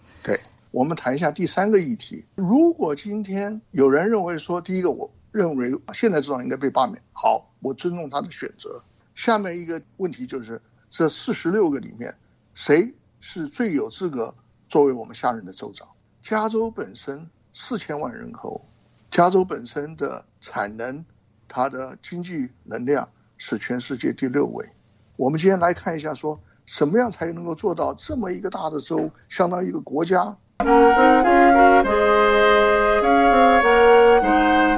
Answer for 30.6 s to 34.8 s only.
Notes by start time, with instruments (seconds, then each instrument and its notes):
30.60 bassoon A#3, clarinet C#4, oboe A#4, flute F#5
30.95 bassoon C4, clarinet D#4
31.22 bassoon C#4, clarinet F4, oboe G#4, flute F5
31.53 clarinet F#4, oboe A#4
31.83 bassoon G#3, clarinet G#4, oboe C5, flute D#5
33.01 bassoon C#4, oboe C#5, flute F5
33.31 bassoon C4
33.62 bassoon A#3, clarinet A#4, flute F#5
34.21 bassoon G#3, clarinet D#4, oboe C5